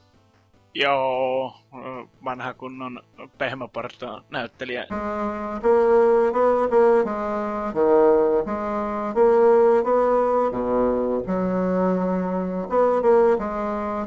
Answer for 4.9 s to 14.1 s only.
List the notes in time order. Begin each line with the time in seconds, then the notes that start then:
4.90 G#3
5.62 A#3
6.32 B3
6.70 A#3
7.04 G#3
7.73 D#3
8.45 G#3
9.14 A#3
9.83 B3
10.51 B2
11.26 F#3
12.69 B3
13.01 A#3
13.38 G#3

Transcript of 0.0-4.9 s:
Joo, vanha kunnon pehmäporto näyttelijä